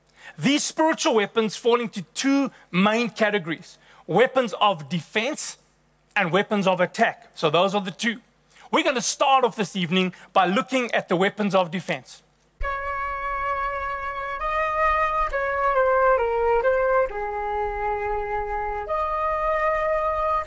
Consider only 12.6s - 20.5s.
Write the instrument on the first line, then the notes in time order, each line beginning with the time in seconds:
flute
12.62 C#5
14.39 D#5
15.31 C#5
15.75 C5
16.17 A#4
16.62 C5
17.09 G#4
18.86 D#5